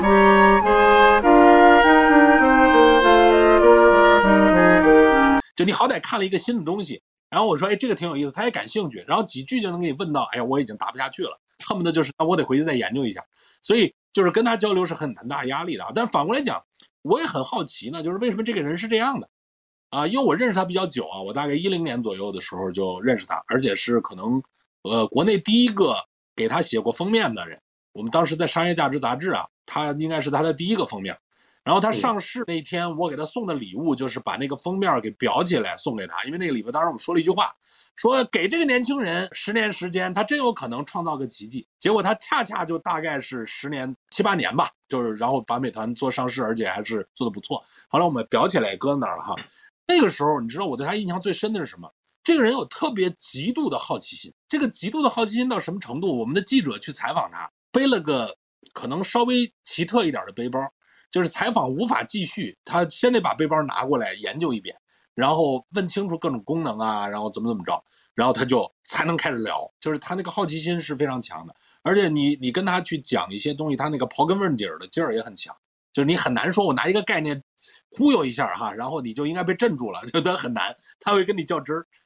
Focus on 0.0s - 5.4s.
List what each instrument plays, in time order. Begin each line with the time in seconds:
0.00 bassoon G3, clarinet G4, oboe C#5, flute A#5
0.61 bassoon G#3, clarinet G#4, oboe C5, flute G#5
1.22 bassoon D4, clarinet F4, oboe A#4, flute F5
1.82 clarinet D#4, bassoon D#4, flute G5
2.09 bassoon D4
2.39 bassoon C4, oboe C5
2.72 bassoon A#3
3.01 bassoon A3, clarinet F4, flute F5
3.31 flute D#5
3.60 bassoon A#3, oboe A#4, flute D5
3.91 bassoon G#3
4.22 bassoon G3, clarinet D#4, flute D#5
4.51 bassoon F3, oboe G#4
4.81 bassoon D#3, oboe G4, flute A#4
5.10 clarinet C#4